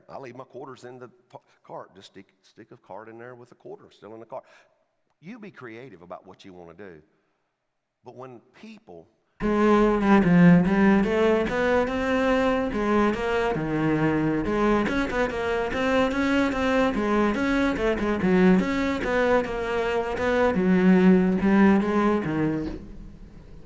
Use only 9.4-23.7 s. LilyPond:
\new Staff \with { instrumentName = "cello" } { \time 4/4 \tempo 4 = 145 gis4. g8 f4 g4 | a4 b4 c'2 | gis4 ais4 dis2~ | dis16 gis4 cis'8 b8 ais4 c'8.~ |
c'16 cis'4 c'4 gis4 cis'8.~ | cis'16 a8 gis8 fis4 cis'4 b8.~ | b16 ais4.~ ais16 b4 fis4~ | fis4 g4 gis4 dis4 | }